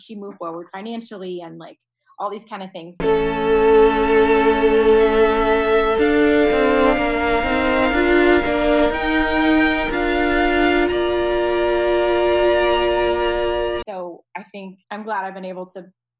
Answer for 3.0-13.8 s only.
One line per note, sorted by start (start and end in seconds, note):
3.00 5.96 A3
3.00 5.95 C#4
3.00 4.98 A4
3.00 6.96 A4
4.99 5.98 E5
5.98 6.47 D4
5.98 7.43 D4
5.98 8.92 F5
6.52 6.96 C4
6.96 7.43 A#3
6.96 10.90 A#4
7.43 7.91 C4
7.43 7.93 D#4
7.91 8.41 D4
7.91 8.43 F4
8.44 8.89 A#3
8.44 8.91 D4
8.89 9.87 D#4
8.89 9.90 D#4
8.89 9.91 G5
9.90 10.88 D4
9.90 13.83 F4
9.90 10.88 F5
10.88 13.83 A#3
10.88 13.83 D5
10.88 13.83 A#5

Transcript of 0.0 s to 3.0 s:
she move forward financially and like all these kind of things.